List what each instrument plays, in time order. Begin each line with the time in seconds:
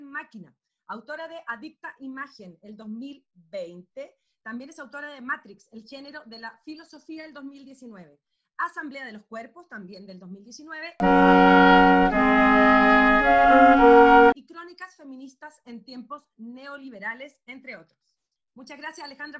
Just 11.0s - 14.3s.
11.00 bassoon F#3, clarinet C#4, oboe A#4, flute F#5
12.10 bassoon G#3, clarinet C4, oboe G#4, flute D#5
13.19 bassoon C#4, clarinet C#4, flute F5
13.48 bassoon C4
13.75 bassoon A#3, oboe A#4, flute F#5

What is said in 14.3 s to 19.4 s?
y Crónicas Feministas en Tiempos Neoliberales, entre otros. Muchas gracias, Alejandra,